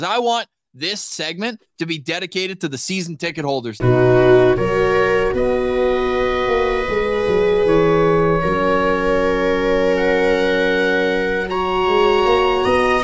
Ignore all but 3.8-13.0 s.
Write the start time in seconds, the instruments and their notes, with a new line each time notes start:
3.80 tuba B2, horn D#4, viola F#4, oboe B4
4.56 tuba F#3, horn F#4, viola A#4, oboe C#5
5.33 tuba B3, viola B4, oboe D#5
6.47 tuba A#3
6.88 tuba G#3, horn G#4
7.27 tuba F#3
7.65 tuba E3, oboe C#5
8.41 tuba F#3, horn C#4, viola A#4
9.96 oboe F#5
11.48 horn F#4, viola C#5, oboe A#5
11.86 tuba G#3
12.25 tuba A#3
12.65 tuba B3, viola D#5